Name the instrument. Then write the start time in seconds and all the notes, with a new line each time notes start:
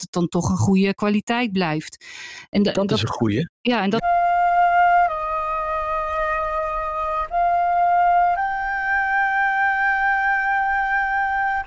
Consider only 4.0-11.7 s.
flute
4.00 F5
5.08 D#5
7.30 F5
8.36 G5